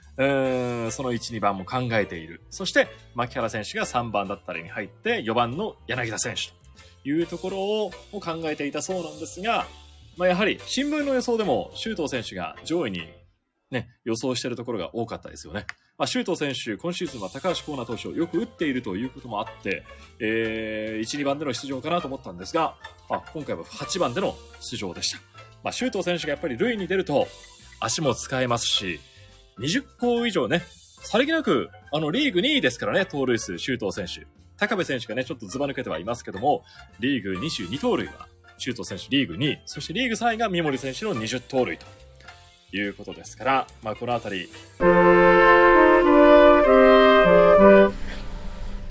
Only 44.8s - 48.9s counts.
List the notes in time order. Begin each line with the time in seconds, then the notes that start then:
44.80 F3 F4 A4 C5
45.40 F4
45.74 D#4
46.02 D4 B4 D5
46.62 C4 G4 C5 D#5
47.24 F3 G#4 D5
47.57 G3 G4 B4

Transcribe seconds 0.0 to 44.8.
うーんその1、2番も考えている。そして、牧原選手が3番だったりに入って、4番の柳田選手というところを 考えていたそうなんですが、まあ、やはり新聞の予想でも周東選手が上位にね、予想しているところが多かったですよね。まあ、周東選手、今シーズンは高橋光成投手をよく打っているということもあって、えー、1、2番での出場かなと思ったんですが、まあ、今回は8番での出場でした。まあ、周東選手がやっぱり塁に出ると、足も使えますし、20個以上ね、さりげなく、あの、リーグ2位ですからね、盗塁数、周東選手。高部選手がね、ちょっとズバ抜けてはいますけども、リーグ22盗塁は、周東選手リーグ2位、そしてリーグ3位が三森選手の20盗塁と いうことですから、まあ、このあたり、